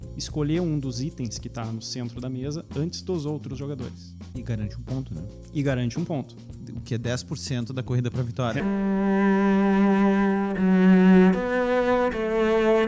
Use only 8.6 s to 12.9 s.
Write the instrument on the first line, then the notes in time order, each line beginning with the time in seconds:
cello
8.60 G3
10.56 F#3
11.33 B3
12.12 A3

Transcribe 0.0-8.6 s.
escolher um dos itens que está no centro da mesa antes dos outros jogadores. E garante um ponto, né? E garante um ponto. O que é 10% da corrida para vitória.